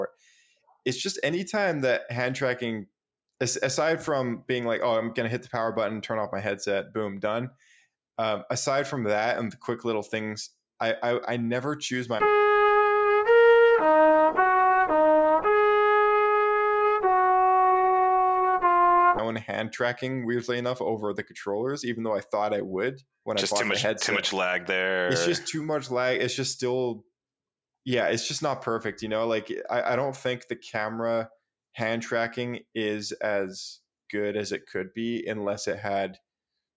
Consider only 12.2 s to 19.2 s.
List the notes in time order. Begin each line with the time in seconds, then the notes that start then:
12.20 G#4
13.25 A#4
13.79 D#4
14.36 F#4
14.88 D#4
15.43 G#4
17.02 F#4
18.61 F4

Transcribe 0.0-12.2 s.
it it's just anytime that hand tracking aside from being like oh i'm gonna hit the power button turn off my headset boom done um, aside from that and the quick little things I, I I never choose my